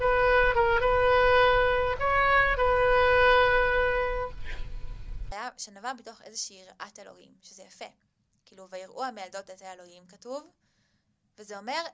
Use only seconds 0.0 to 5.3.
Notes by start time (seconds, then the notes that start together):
0.00 B4
0.55 A#4
0.80 B4
1.99 C#5
2.57 B4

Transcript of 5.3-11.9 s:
היה שנבע בתוך איזושהי יראת אלוהים, שזה יפה. כאילו, ויראו המילדות את האלוהים, כתוב, וזה אומר,